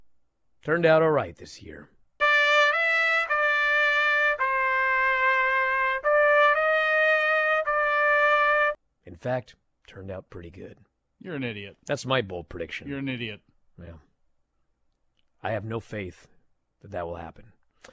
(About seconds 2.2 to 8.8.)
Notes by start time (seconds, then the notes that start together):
2.20 D5
2.72 E5
3.28 D5
4.39 C5
6.03 D5
6.54 D#5
7.65 D5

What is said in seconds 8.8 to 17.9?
In fact, turned out pretty good. You're an idiot. That's my bold prediction. You're an idiot. Yeah. I have no faith that that will happen.